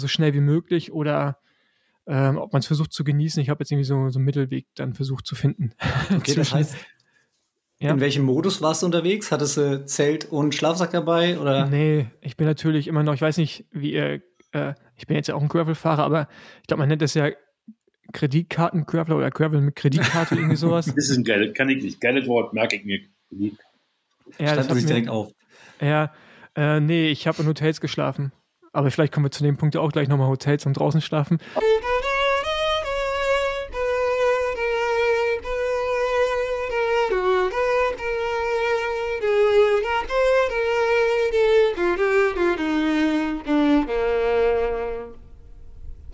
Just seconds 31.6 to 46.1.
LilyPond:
\new Staff \with { instrumentName = "violin" } { \time 4/4 \tempo 4 = 142 a'8 b'8 cis''4 dis''4 cis''4~ | cis''4 b'2 ais'4~ | ais'4 b'2. | ais'4 fis'4 b'4 ais'4~ |
ais'2 gis'4. ais'8 | c''4 ais'2 a'4 | f'8 g'4 f'8 dis'2 | d'4 ais2. | }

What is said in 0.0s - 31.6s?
so schnell wie möglich, oder ähm, ob man es versucht zu genießen. Ich habe jetzt irgendwie so, so einen Mittelweg dann versucht zu finden. Okay, das heißt, Ja. in welchem Modus warst du unterwegs? Hattest du Zelt und Schlafsack dabei? Oder? Nee, ich bin natürlich immer noch, ich weiß nicht, wie ihr, äh, ich bin jetzt ja auch ein Gravel-Fahrer, aber ich glaube, man nennt das ja Kreditkarten-Graveler oder Gravel mit Kreditkarte, irgendwie sowas. Das ist ein geiles, kann ich nicht. Geiles Wort, merke ich mir. Ja, Schreib das du hat dich mir, direkt auf. ja äh, nee, ich habe in Hotels geschlafen. Aber vielleicht kommen wir zu dem Punkt ja auch gleich nochmal Hotels und draußen schlafen.